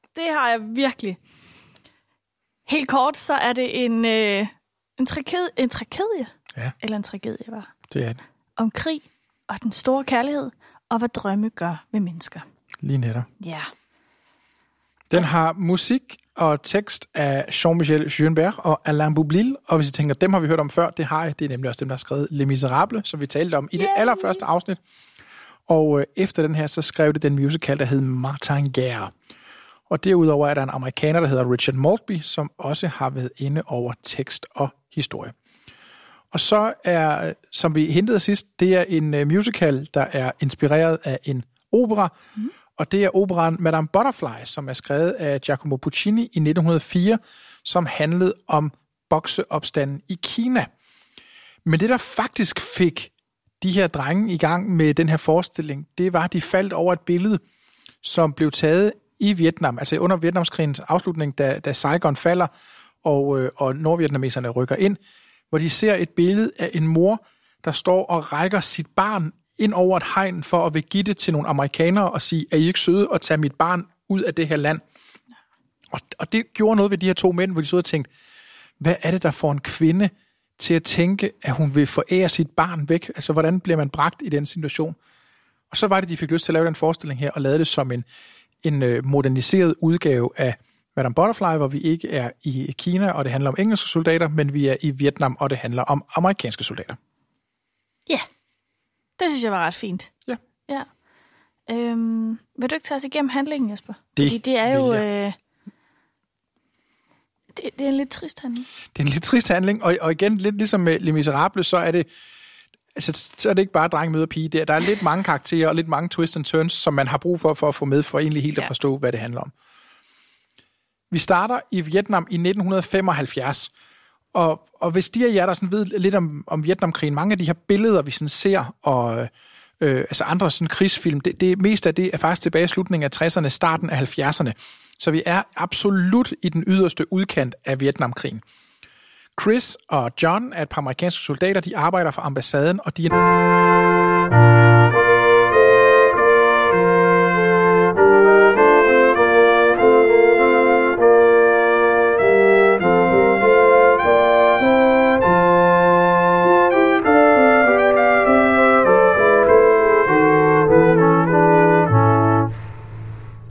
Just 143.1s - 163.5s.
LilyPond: <<
  \new Staff \with { instrumentName = "trumpet" } { \time 4/4 \tempo 4 = 99 c''2 ais'4 d''4 | dis''4 d''4 c''2 | ais'4 c''4 d''4 f''4~ | f''4 d''2 e''4 |
f''2 g''2 | a''2~ a''8 g''8 f''4~ | f''16 g''16 f''8 e''4 d''4 c''4~ | c''4 b'8 a'8 b'4 a'4 | }
  \new Staff \with { instrumentName = "horn" } { \time 4/4 a'2 f'4 ais'4 | c''4 ais'2 a'4 | g'4 f'2.~ | f'2. g'4 |
a'8 ais'8 c''4 d''4 c''4~ | c''2. d''4~ | d''4. c''4 b'4 gis'8 | a'2 gis'4 e'4 | }
  \new Staff \with { instrumentName = "trombone" } { \time 4/4 f'2 d'4 f'4~ | f'1 | d'8 dis'8 d'8 c'8 ais4 c'8 ais8 | c'4 ais2. |
c'4 f'2 e'4 | f'2~ f'8 g'8 a'4 | g'2 a'8 e'4. | fis'4 b8 cis'8 d'4 cis'4 | }
  \new Staff \with { instrumentName = "tuba" } { \time 4/4 f2 ais,4 ais4 | a4 ais4 f2 | g4 a4 ais4 a4~ | a4 ais2 g4 |
f8 g8 a4 ais4 c'4 | f2 f'8 e'8 d'8 c'8 | b4 c'4 fis8 gis8 a4 | dis4 e2 a,4 | }
>>